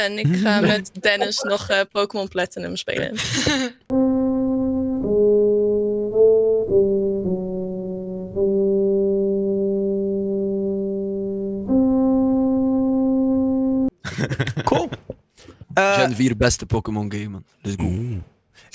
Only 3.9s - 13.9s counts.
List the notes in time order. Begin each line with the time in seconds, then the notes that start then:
3.90 C4
5.03 G#3
6.11 A3
6.69 G3
7.23 F#3
8.34 G3
11.68 C4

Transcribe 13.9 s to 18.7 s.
Cool. Eh, Gen 4 beste Pokémon game, man. Let's go.